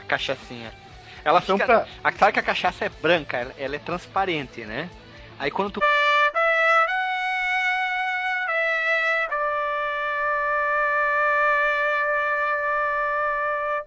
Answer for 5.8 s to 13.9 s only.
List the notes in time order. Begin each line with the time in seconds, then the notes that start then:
5.80 D5
6.34 E5
6.87 F#5
8.47 E5
9.30 D5